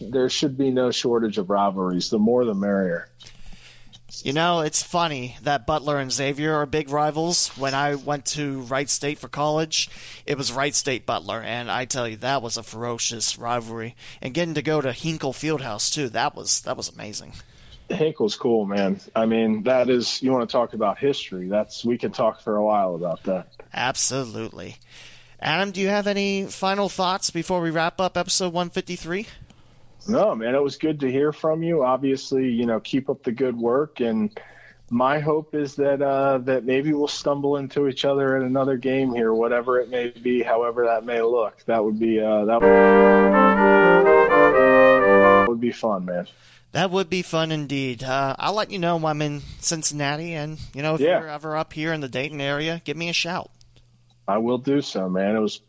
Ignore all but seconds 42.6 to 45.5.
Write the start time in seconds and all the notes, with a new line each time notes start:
42.60 G3 A#3 D4 G4
43.32 C4 A4
43.55 D4 G4 A#4
43.81 F3
44.02 D#3 D#4 C5
44.27 D3 F4 B4 D5
44.50 C3 G4 C5 D#5
44.98 G2 B4 D5
45.22 F4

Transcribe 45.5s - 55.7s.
would be fun, man. That would be fun indeed. Uh, I'll let you know when I'm in Cincinnati, and you know if yeah. you're ever up here in the Dayton area, give me a shout. I will do so, man. It was